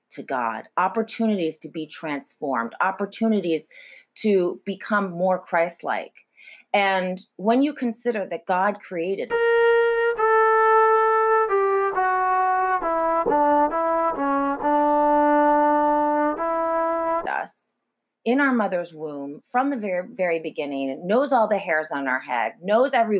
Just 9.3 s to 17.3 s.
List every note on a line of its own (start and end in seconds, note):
9.30 10.15 A#4
10.17 11.48 A4
11.48 11.92 G4
11.94 12.81 F#4
12.81 13.25 E4
13.28 13.70 D4
13.70 14.14 E4
14.15 14.59 C#4
14.62 16.36 D4
16.36 17.25 E4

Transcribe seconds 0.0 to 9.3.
to God, opportunities to be transformed, opportunities to become more Christ like. And when you consider that God created